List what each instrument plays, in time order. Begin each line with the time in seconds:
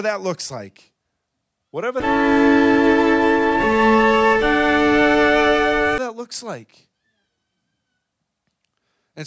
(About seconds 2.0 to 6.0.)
2.00 double bass C#4, cello E4, violin A4, trumpet A5
3.58 double bass A3, cello A4, violin C#5
4.40 double bass D4, violin D5, trumpet F#5